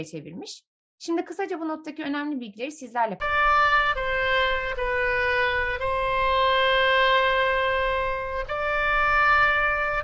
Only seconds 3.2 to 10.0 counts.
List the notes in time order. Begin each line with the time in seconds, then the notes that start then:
3.20 D5
3.95 C5
4.77 B4
5.79 C5
8.48 D5